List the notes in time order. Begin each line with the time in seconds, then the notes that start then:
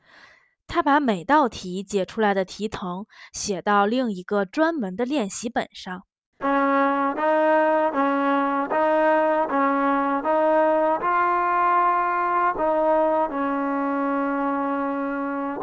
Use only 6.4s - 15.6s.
6.42 C#4
7.16 D#4
7.92 C#4
8.71 D#4
9.49 C#4
10.23 D#4
11.00 F4
12.57 D#4
13.30 C#4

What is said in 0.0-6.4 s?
他把每道题解出来的题誊写到另一个专门的练习本上，